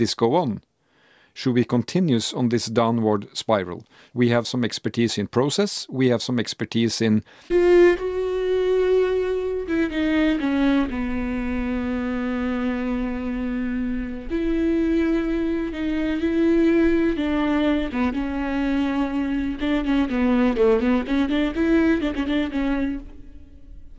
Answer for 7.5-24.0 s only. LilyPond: \new Staff \with { instrumentName = "viola" } { \time 4/4 \tempo 4 = 124 f'4 fis'2.~ | fis'8 e'8 dis'4 cis'4 b4~ | b1~ | b2 e'2~ |
e'4 dis'4 e'2 | d'4. b8 cis'2~ | cis'4 d'8 cis'8 b4 a8 b8 | cis'8 d'8 e'4 d'16 cis'16 d'8 cis'4 | }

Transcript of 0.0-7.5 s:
this go on? Should we continue on this downward spiral? We have some expertise in process, we have some expertise in